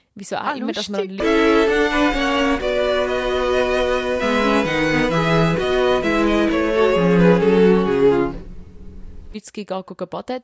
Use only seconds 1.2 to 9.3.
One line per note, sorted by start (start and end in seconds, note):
1.20 1.67 C#4
1.20 1.66 E4
1.20 1.90 A4
1.20 1.68 E5
1.67 2.13 D4
1.67 2.11 D4
1.67 2.60 F#5
1.91 2.13 B4
2.11 2.59 A#3
2.11 2.57 C#4
2.11 2.59 C#5
2.59 4.20 B3
2.59 4.19 F#4
2.59 6.72 B4
2.59 3.07 D5
3.07 4.19 D#5
4.19 4.65 G#3
4.19 4.41 B3
4.19 4.65 E5
4.41 4.64 C#4
4.64 5.09 D#3
4.64 4.87 D#4
4.64 5.10 F#5
4.92 5.12 B3
5.09 5.55 E3
5.09 5.56 G#4
5.09 5.55 E5
5.56 6.02 B3
5.56 6.02 F#4
5.56 6.02 D#5
6.02 6.48 G#3
6.02 6.71 E4
6.02 6.25 E5
6.26 6.49 D#5
6.50 6.95 A3
6.50 7.18 C#5
6.73 6.97 F#4
6.73 6.92 A4
6.92 7.41 F3
6.92 8.34 C#4
6.92 7.60 G#4
7.18 7.40 B4
7.40 7.86 F#3
7.40 7.85 A4
7.64 8.09 F#4
7.85 8.32 C#3
7.85 8.31 G#4
8.09 8.32 F4